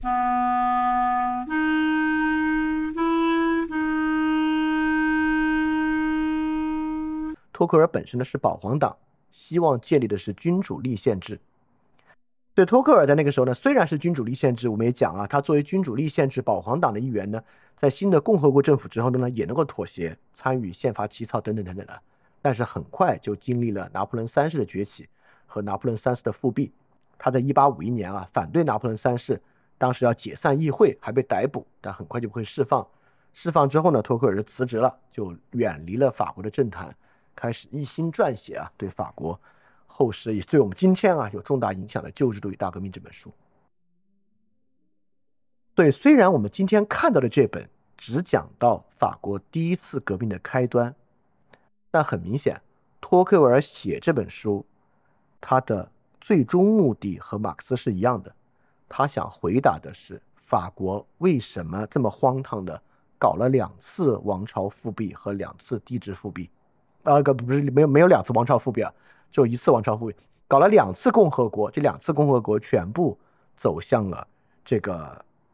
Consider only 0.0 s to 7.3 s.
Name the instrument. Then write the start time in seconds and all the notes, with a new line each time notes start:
clarinet
0.03 B3
1.46 D#4
2.93 E4
3.68 D#4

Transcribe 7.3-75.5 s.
托克尔本身呢是保皇党，希望建立的是君主立宪制。对托克尔在那个时候呢，虽然是君主立宪制，我们也讲啊，他作为君主立宪制保皇党的一员呢，在新的共和国政府之后呢，也能够妥协，参与宪法起草等等等等的。但是很快就经历了拿破仑三世的崛起和拿破仑三世的复辟。他在一八五一年啊反对拿破仑三世，当时要解散议会，还被逮捕，但很快就会释放。释放之后呢，托克尔就辞职了，就远离了法国的政坛，开始一心撰写啊对法国后世也对我们今天啊有重大影响的《旧制度与大革命》这本书。对，虽然我们今天看到的这本。只讲到法国第一次革命的开端。但很明显，托克维尔写这本书，他的最终目的和马克思是一样的，他想回答的是法国为什么这么荒唐的搞了两次王朝复辟和两次帝制复辟。啊，个不是没有没有两次王朝复辟啊，就一次王朝复辟，搞了两次共和国，这两次共和国全部走向了这个